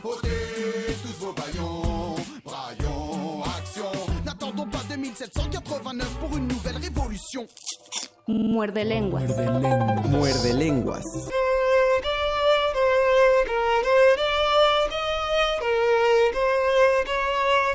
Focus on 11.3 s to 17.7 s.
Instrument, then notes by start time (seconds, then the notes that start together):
violin
11.30 C5
12.03 D5
12.74 C5
13.47 A#4
13.83 C5
14.16 D5
14.90 D#5
15.61 A#4
16.33 C5
17.06 C#5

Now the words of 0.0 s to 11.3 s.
ôtez tous vos baillons, braillons, action. N'attendons pas 2789 pour une nouvelle révolution. Muerde lenguas. Muerde lenguas.